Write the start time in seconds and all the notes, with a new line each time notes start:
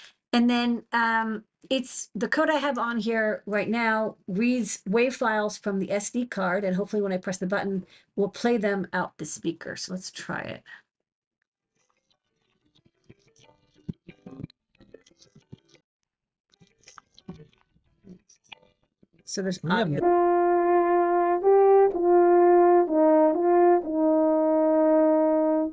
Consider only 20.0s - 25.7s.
20.00 F4
21.42 G4
21.94 F4
22.87 D#4
23.34 F4
23.84 D#4